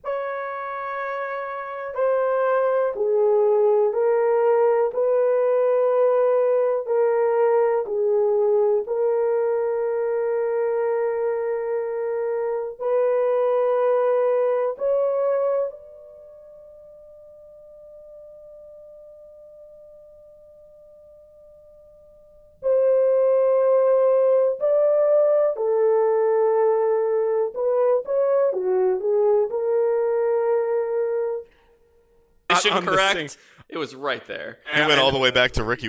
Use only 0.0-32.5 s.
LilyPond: \new Staff \with { instrumentName = "horn" } { \time 4/4 \tempo 4 = 61 cis''2 c''4 gis'4 | ais'4 b'2 ais'4 | gis'4 ais'2.~ | ais'4 b'2 cis''4 |
d''1~ | d''2. c''4~ | c''4 d''4 a'2 | b'8 cis''8 fis'8 gis'8 ais'2 | }